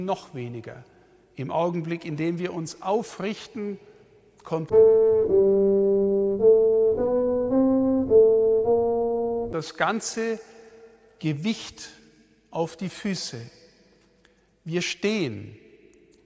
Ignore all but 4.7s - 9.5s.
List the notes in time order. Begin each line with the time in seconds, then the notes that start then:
4.70 A3
5.28 G3
6.39 A3
6.97 B3
7.50 C4
8.08 A3
8.64 A#3